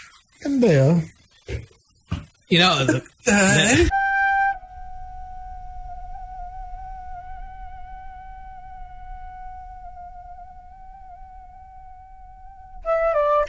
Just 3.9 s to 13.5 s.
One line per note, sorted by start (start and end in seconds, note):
3.90 4.53 G5
4.53 12.83 F#5
12.84 13.13 E5
13.13 13.45 D5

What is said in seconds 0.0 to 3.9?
Ganda yun. You know,